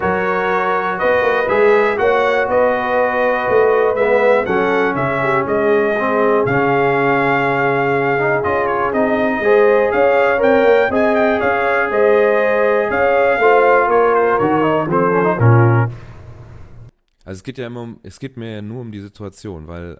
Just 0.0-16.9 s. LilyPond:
<<
  \new Staff \with { instrumentName = "trumpet" } { \time 4/4 \tempo 4 = 121 cis''2 dis''4 e''4 | fis''4 dis''2. | e''4 fis''4 e''4 dis''4~ | dis''4 f''2.~ |
f''4 dis''8 cis''8 dis''2 | f''4 g''4 gis''8 g''8 f''4 | dis''2 f''2 | cis''8 c''8 cis''4 c''4 ais'4 | }
  \new Staff \with { instrumentName = "horn" } { \time 4/4 ais'2 b'2 | cis''4 b'2.~ | b'4 a'4 gis'8 g'8 gis'4~ | gis'1~ |
gis'2. c''4 | cis''2 dis''4 cis''4 | c''2 cis''4 c''4 | ais'2 a'4 f'4 | }
  \new Staff \with { instrumentName = "trombone" } { \time 4/4 fis'2. gis'4 | fis'1 | b4 cis'2. | c'4 cis'2.~ |
cis'8 dis'8 f'4 dis'4 gis'4~ | gis'4 ais'4 gis'2~ | gis'2. f'4~ | f'4 fis'8 dis'8 c'8 cis'16 dis'16 cis'4 | }
  \new Staff \with { instrumentName = "tuba" } { \time 4/4 fis2 b8 ais8 gis4 | ais4 b2 a4 | gis4 fis4 cis4 gis4~ | gis4 cis2.~ |
cis4 cis'4 c'4 gis4 | cis'4 c'8 ais8 c'4 cis'4 | gis2 cis'4 a4 | ais4 dis4 f4 ais,4 | }
>>